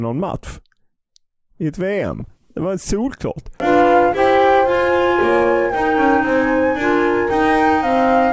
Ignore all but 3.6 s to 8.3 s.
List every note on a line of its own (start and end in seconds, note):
3.60 4.13 D4
3.60 4.13 F4
3.60 4.12 B4
3.60 4.14 F5
4.12 4.66 E4
4.12 4.66 G4
4.12 5.17 C5
4.12 4.66 G5
4.66 5.18 F4
4.66 5.72 F4
4.66 5.71 G#5
5.19 5.73 A#3
5.19 5.69 C#5
5.69 6.79 D#4
5.69 5.96 D#4
5.69 6.22 A#4
5.69 6.24 G5
5.96 6.23 C#4
6.23 6.75 C4
6.23 6.77 C5
6.23 7.30 G#5
6.75 7.27 D4
6.75 7.29 F4
6.75 7.82 A#4
7.29 8.32 D#4
7.29 7.82 D#4
7.29 7.82 G5
7.82 8.32 C4
7.82 8.32 C5
7.82 8.32 F5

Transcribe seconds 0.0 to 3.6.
någon match. I ett VM. Det var solklart.